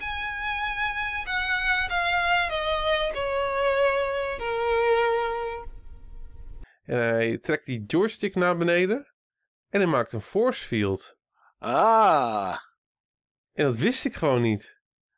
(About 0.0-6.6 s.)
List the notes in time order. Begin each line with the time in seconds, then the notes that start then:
0.00 G#5
1.26 F#5
1.89 F5
2.49 D#5
3.14 C#5
4.39 A#4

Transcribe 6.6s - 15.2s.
En hij trekt die joystick naar beneden. En hij maakt een force field. Ah, En dat wist ik gewoon niet.